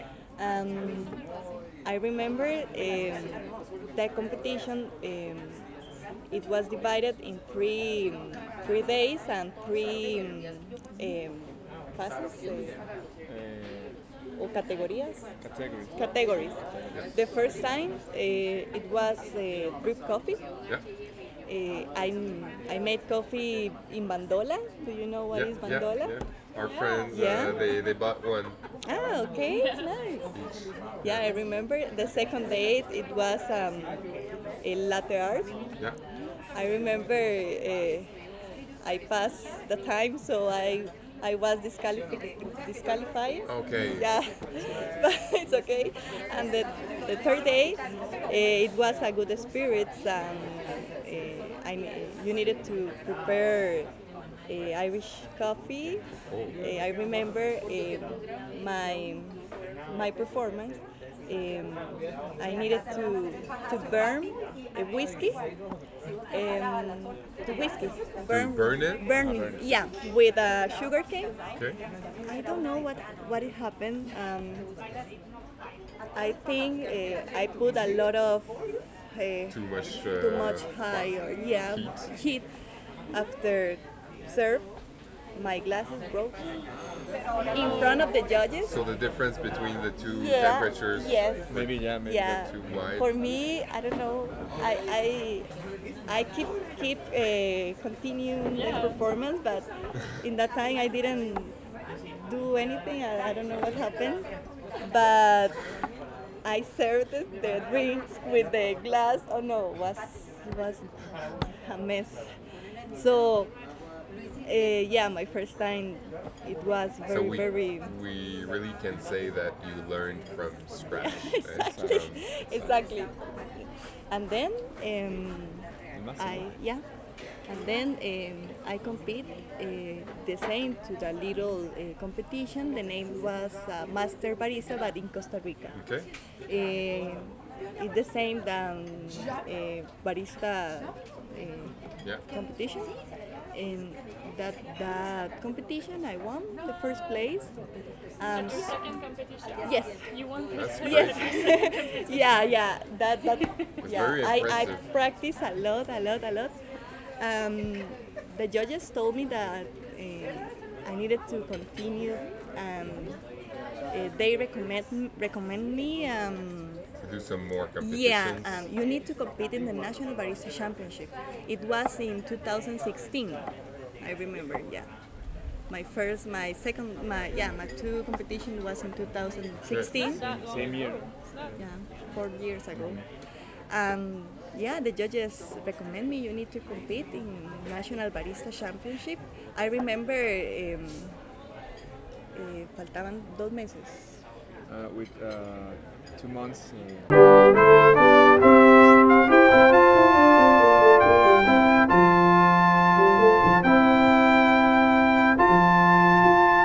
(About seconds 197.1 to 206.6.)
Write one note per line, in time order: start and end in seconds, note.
197.10 197.55 G3
197.10 197.53 B3
197.10 197.52 D4
197.10 197.54 G4
197.52 197.98 A3
197.52 197.94 E4
197.52 197.95 A4
197.52 197.95 C5
197.94 198.41 B3
197.94 198.37 D4
197.94 199.28 G4
197.94 198.38 D5
198.41 199.27 C4
198.41 199.29 C4
198.41 199.06 E5
199.08 199.30 F5
199.27 199.51 E4
199.27 199.49 G4
199.27 200.14 C5
199.27 199.72 G5
199.50 199.72 C4
199.50 199.69 E4
199.69 201.43 F4
199.69 199.94 F4
199.69 200.99 A5
199.94 200.15 E4
200.14 200.37 D4
200.14 201.44 D5
200.37 200.59 C4
200.59 200.80 A#3
200.80 201.01 A3
200.99 201.24 A#3
200.99 201.86 G5
201.24 201.46 G3
201.44 201.89 C4
201.44 201.88 E4
201.44 206.64 C5
201.88 202.97 F3
201.88 203.62 F4
201.88 203.63 A5
202.97 203.18 G3
203.18 203.40 A3
203.44 203.63 F3
203.63 205.37 C4
203.63 205.37 E4
203.63 205.37 G5
205.37 206.64 F4
205.37 205.49 F4
205.37 206.64 A5
205.49 206.23 F3
206.23 206.64 F4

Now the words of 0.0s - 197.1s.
Um, I remember um, the competition. Um, it was divided in three three days and three um, phases uh, or categories. Categories. Categories. The first time uh, it was uh, drip coffee. Yeah. Uh, I I made coffee in bandola. Do you know what yeah, is bandola? Yeah, yeah. Our friends, Yeah. uh, they, they bought one. Ah, okay, nice. Yeah, I remember the second date. It was um, a latte art. Yeah. I remember uh, I passed the time, so I I was disqualified. disqualified. Okay. Yeah, but it's okay. And the, the third day, uh, it was a good experience, and uh, I you needed to prepare uh, Irish coffee. Uh, I remember uh, my my performance. Um, I needed to to burn a whiskey. Um, the whiskey. Burn, burn it? Burn, it, yeah, with a sugar cane. Okay. I don't know what what it happened. Um, I think uh, I put a lot of uh, Too much. Uh, too much high or yeah heat. heat after serve. My glasses broke in front of the judges. So the difference between the two Yeah, temperatures. yes. Maybe yeah, maybe yeah. too wide. For me, I don't know. I I, I keep keep uh, continuing the performance, but in that time I didn't do anything. I, I don't know what happened, but I served the, the drinks with the glass. Oh no, was was a mess. So. Uh, yeah, my first time, it was very, so we, very we really can say that you learned from scratch. exactly, Um, exactly. And then um, I yeah, and then um, I compete uh, the same to the little uh, competition. The name was uh, Master Barista, but in Costa Rica. Okay. Uh, it's the same than uh, barista uh, Yeah. competition. In that that competition, I won the first place. Um, Your second competition. Yes. You won That's this. Yes. yeah, yeah. That that yeah. very I, I practice a lot, a lot, a lot. Um, the judges told me that uh, I needed to continue, and uh, they recommend recommend me. Um, To do some more competitions. yeah, um, you need to compete in the National Barista Championship. It was in 2016. I remember, yeah. My first, my second, my yeah, my two competition was in 2016. Same year. Yeah, four years ago. Um, yeah, the judges recommend me. You need to compete in National Barista Championship. I remember. Um, eh, faltaban dos meses. Uh, with uh, two months uh,